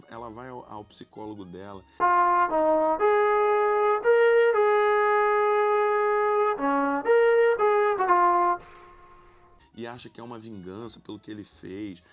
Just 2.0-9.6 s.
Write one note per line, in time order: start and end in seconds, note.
2.00 2.49 F4
2.49 2.99 D#4
2.99 4.01 G#4
4.03 4.53 A#4
4.53 6.56 G#4
6.57 7.05 C#4
7.05 7.55 A#4
7.58 7.96 G#4
7.97 8.08 F#4
8.08 8.58 F4